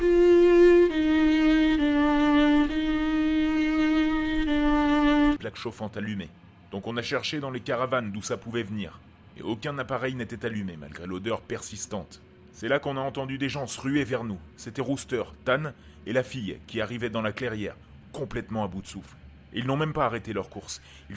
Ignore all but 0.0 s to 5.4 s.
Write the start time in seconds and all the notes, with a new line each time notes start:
0.00 F4
0.90 D#4
1.78 D4
2.69 D#4
4.46 D4